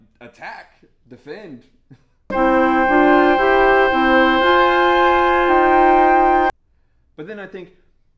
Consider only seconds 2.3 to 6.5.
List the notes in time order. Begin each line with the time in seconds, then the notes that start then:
2.30 C4 E4 C5 G5
2.87 D4 F4
3.37 E4 G4
3.90 C4 E4
4.39 F4 G#5
5.47 D#4 G5